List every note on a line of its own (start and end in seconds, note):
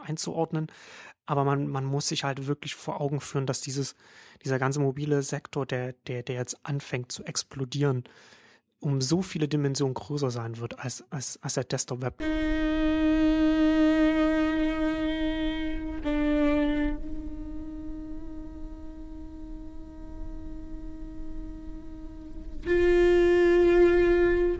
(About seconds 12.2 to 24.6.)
12.20 16.01 D#4
16.04 16.97 D4
16.97 22.66 D#4
22.66 24.57 F4